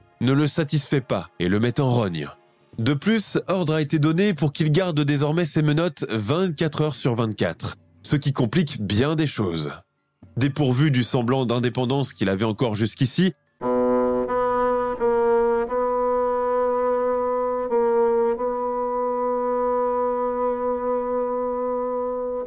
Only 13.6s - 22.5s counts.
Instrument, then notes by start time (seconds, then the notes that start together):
bassoon
13.61 B2
14.27 B3
14.99 A#3
15.67 B3
17.69 A#3
18.36 B3